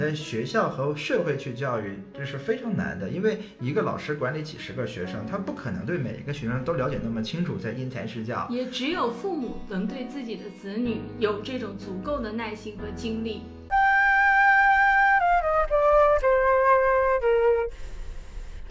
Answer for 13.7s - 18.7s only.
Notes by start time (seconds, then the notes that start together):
13.70 G5
15.20 F5
15.41 D#5
15.70 D5
16.21 C5
17.20 A#4